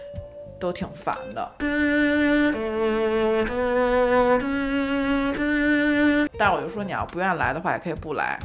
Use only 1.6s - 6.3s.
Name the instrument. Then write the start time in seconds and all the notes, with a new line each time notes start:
cello
1.60 D4
2.53 A3
3.47 B3
4.40 C#4
5.37 D4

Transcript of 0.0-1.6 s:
都挺烦的。